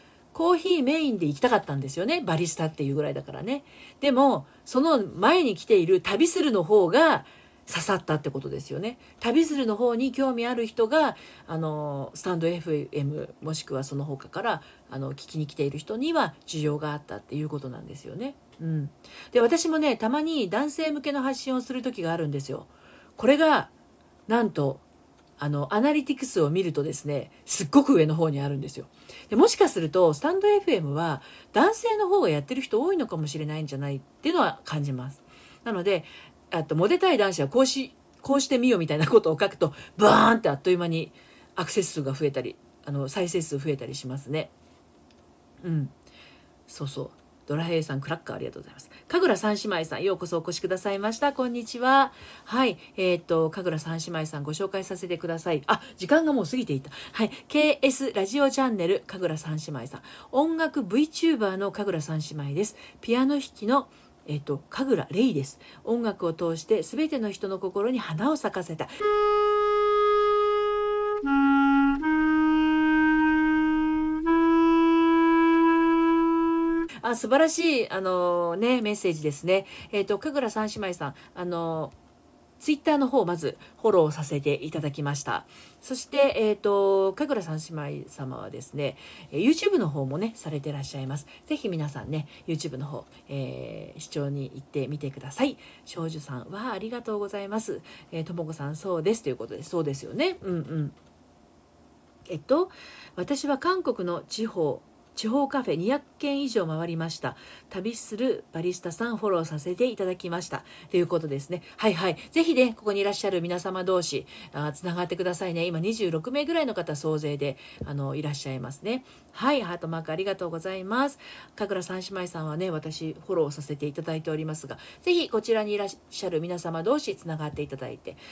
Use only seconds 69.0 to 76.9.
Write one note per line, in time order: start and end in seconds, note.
69.00 71.22 G#4
71.22 71.97 C#4
71.99 74.22 D#4
74.22 76.85 E4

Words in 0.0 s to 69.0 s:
コーヒーメインで行きたかったんですよね。バリスタっていうぐらいだからね。でもその前に来ている旅するの方が刺さったってことですよね。旅するの方に興味ある人が、あの、スタンド FM もしくはその他からあの聞きに来ている人には需要があったっていうことなんですよね。うん。で、私もね、たまに男性向けの発信をする時があるんですよ。これが、なんと、あの、アナリティクスを見るとですね、すっごく上の方にあるんですよ。でもしかすると、スタンド FM は 男性の方がやってる人多いのかもしれないんじゃないっていうのは感じます。なので、あと、モテたい男子はこうし、こうしてみようみたいなことを書くと、バーンってあっという間にアクセス数が増えたり、あの、再生数増えたりしますね。うん。そうそう。ドラヘイさん、クラッカーありがとうございます。神楽三姉妹さん、ようこそお越しくださいました。こんにちは。はい。えー、っと、神楽三姉妹さんご紹介させてください。あ、時間がもう過ぎていた。はい。KS ラジオチャンネル、神楽三姉妹さん。音楽 VTuber の神楽三姉妹です。ピアノ弾きのえっ、と、神楽レイです。音楽を通して全ての人の心に花を咲かせた。